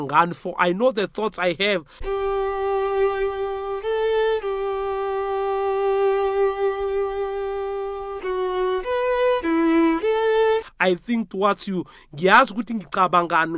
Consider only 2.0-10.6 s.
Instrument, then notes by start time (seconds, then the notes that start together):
violin
2.04 G4
3.82 A4
4.42 G4
8.23 F#4
8.83 B4
9.43 E4
10.01 A4